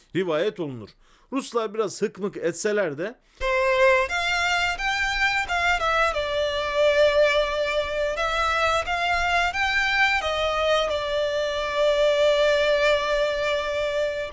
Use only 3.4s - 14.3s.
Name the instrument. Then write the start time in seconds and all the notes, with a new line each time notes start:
violin
3.40 C5
4.08 F5
4.78 G5
5.48 F5
5.79 E5
6.13 D5
8.16 E5
8.85 F5
9.53 G5
10.21 D#5
10.89 D5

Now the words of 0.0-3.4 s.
rivayet olunur. Ruslar biraz hıkmık etseler de